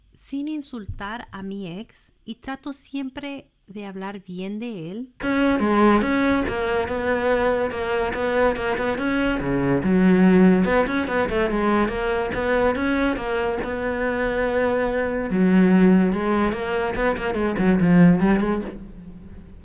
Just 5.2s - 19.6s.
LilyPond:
\new Staff \with { instrumentName = "cello" } { \time 4/4 \tempo 4 = 143 cis'4 gis4 cis'4 ais4 | b2 ais4 b4 | ais8 b8 cis'4 cis4 fis4~ | fis4 b8 cis'8 b8 a8 gis4 |
ais4 b4 cis'4 ais4 | b1 | fis2 gis4 ais4 | b8 ais8 gis8 fis8 f4 g8 gis8 | }